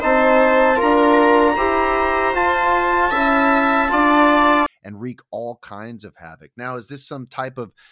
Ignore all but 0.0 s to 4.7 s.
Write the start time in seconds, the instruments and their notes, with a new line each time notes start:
0.00 bassoon C4, trombone D#4, viola C5, trumpet A5
0.75 bassoon D4, trombone F4, viola A#4, trumpet A#5
1.55 bassoon E4, trombone G4, viola C5
2.33 bassoon F4, trombone F4, trumpet A5
3.10 bassoon C#4, trombone E4, viola E5
3.89 bassoon D4, trombone F4, viola D5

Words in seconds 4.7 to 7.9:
and wreak all kinds of havoc. Now, is this some type of,